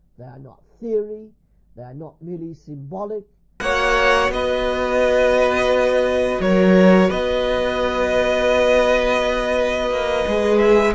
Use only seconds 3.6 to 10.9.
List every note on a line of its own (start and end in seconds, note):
3.60 4.29 A#3
3.60 10.23 F#4
3.60 4.32 C#5
3.60 4.30 F#5
4.29 6.38 B3
4.29 6.41 B4
4.29 6.41 D#5
6.40 7.09 F#3
6.40 7.09 A#4
6.40 7.10 C#5
7.09 9.90 B3
7.09 10.93 B4
7.09 10.58 D#5
9.90 10.25 A#3
10.27 10.95 G#3
10.27 10.95 G#4
10.58 10.93 E5